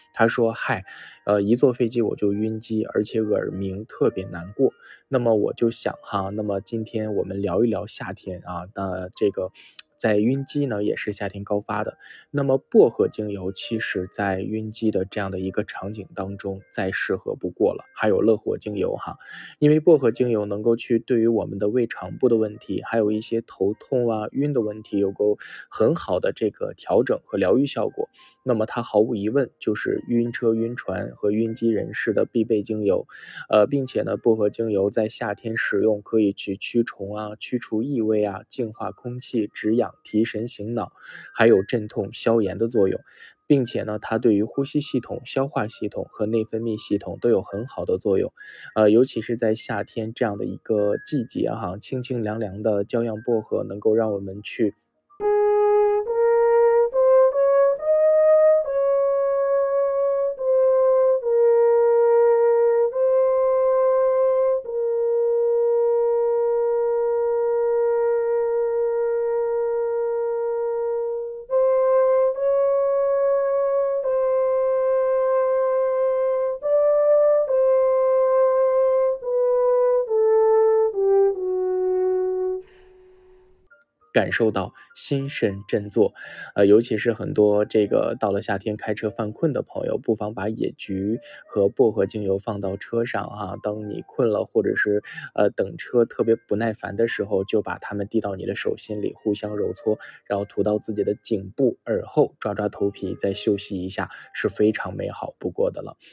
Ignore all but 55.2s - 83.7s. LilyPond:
\new Staff \with { instrumentName = "horn" } { \time 4/4 \tempo 4 = 70 gis'4 ais'4 c''8 cis''8 dis''4 | cis''2 c''4 ais'4~ | ais'4 c''2 ais'4~ | ais'1~ |
ais'2. c''4 | cis''2 c''2~ | c''4 d''4 c''2 | b'4 a'4 g'8 fis'4. | }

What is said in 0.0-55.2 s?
他说：“嗨，呃，一坐飞机我就晕机，而且耳鸣特别难过。”那么我就想哈，那么今天我们聊一聊夏天啊，那这个。在晕机呢，也是夏天高发的。那么薄荷精油，其实在晕机的这样的一个场景当中，再适合不过了。还有乐活精油哈，因为薄荷精油能够去对于我们的胃肠部的问题，还有一些头痛啊、晕的问题，有个很好的这个调整和疗愈效果。那么它毫无疑问就是晕车、晕船和晕机人士的必备精油。呃，并且呢，薄荷精油在夏天使用可以去驱虫啊、驱除异味啊、净化空气、止痒。提神醒脑，还有镇痛消炎的作用，并且呢，它对于呼吸系统、消化系统和内分泌系统都有很好的作用。呃，尤其是在夏天这样的一个季节哈，清清凉凉的骄阳薄荷能够让我们去。